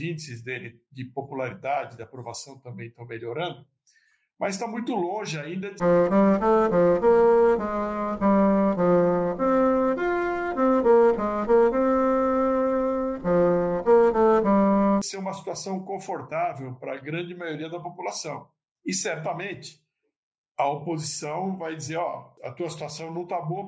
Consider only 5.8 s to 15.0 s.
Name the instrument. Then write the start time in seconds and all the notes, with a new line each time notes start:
bassoon
5.80 F3
6.09 G3
6.39 A3
6.70 F3
7.00 A#3
7.57 G#3
8.20 G3
8.75 F3
9.38 C4
9.96 F4
10.55 C4
10.83 A#3
11.17 G#3
11.46 A#3
11.70 C4
13.23 F3
13.84 A#3
14.12 A3
14.43 G3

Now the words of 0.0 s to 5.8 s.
índices dele de popularidade, de aprovação também estão melhorando, mas está muito longe ainda de